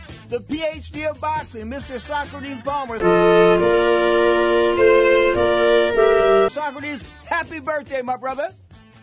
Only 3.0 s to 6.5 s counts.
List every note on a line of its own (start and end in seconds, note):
3.00 3.59 F3
3.00 5.91 F4
3.00 3.58 A4
3.00 3.59 D#5
3.59 4.76 A#3
3.59 4.76 A#4
3.59 4.75 D5
4.76 5.34 A3
4.76 5.34 C5
5.34 5.93 A#3
5.34 6.48 A#4
5.34 5.92 D5
5.94 6.19 A3
5.94 6.48 G4
5.94 6.48 E5
6.19 6.48 G3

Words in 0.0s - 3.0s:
The PhD of boxing, Mr. Socrates Palmer.